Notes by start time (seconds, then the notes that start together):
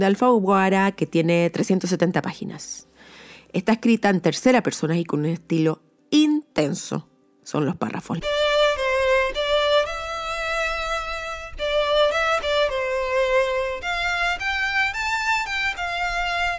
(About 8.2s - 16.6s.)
8.22 D5
8.76 C5
9.34 D5
9.85 E5
11.58 D5
12.11 E5
12.42 D5
12.69 C5
13.82 F5
14.39 G5
14.93 A5
15.45 G5
15.76 F5